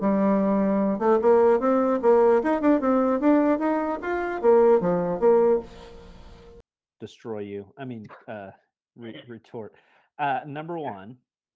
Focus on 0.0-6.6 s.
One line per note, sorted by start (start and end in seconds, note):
0.00 0.98 G3
0.98 1.18 A3
1.21 1.59 A#3
1.59 1.99 C4
2.01 2.41 A#3
2.43 2.61 D#4
2.61 2.80 D4
2.80 3.19 C4
3.19 3.59 D4
3.59 3.99 D#4
4.02 4.41 F4
4.41 4.80 A#3
4.80 5.19 F3
5.19 5.59 A#3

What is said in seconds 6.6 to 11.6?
destroy you. I mean, uh, re- retort. Uh, number one,